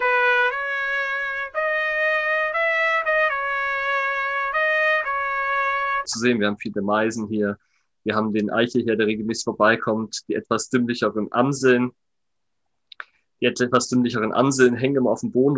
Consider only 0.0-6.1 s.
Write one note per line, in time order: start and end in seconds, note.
0.00 0.50 B4
0.50 1.51 C#5
1.54 2.53 D#5
2.53 3.03 E5
3.05 3.29 D#5
3.29 4.52 C#5
4.52 5.03 D#5
5.04 6.05 C#5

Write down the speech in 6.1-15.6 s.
zu sehen. Wir haben viele Meisen hier. Wir haben den Eichel hier, der regelmäßig vorbeikommt, die etwas dümmlicheren Amseln, die etwas dünnlicheren Anseln hängen immer auf dem Boden